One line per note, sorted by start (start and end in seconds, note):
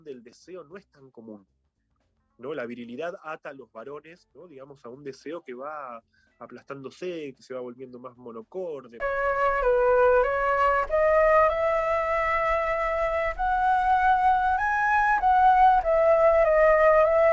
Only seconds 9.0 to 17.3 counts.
9.00 9.62 C#5
9.62 10.23 B4
10.23 10.85 C#5
10.89 11.49 D#5
11.49 13.34 E5
13.36 14.57 F#5
14.57 15.19 G#5
15.20 15.82 F#5
15.83 16.44 E5
16.44 17.04 D#5
17.04 17.33 E5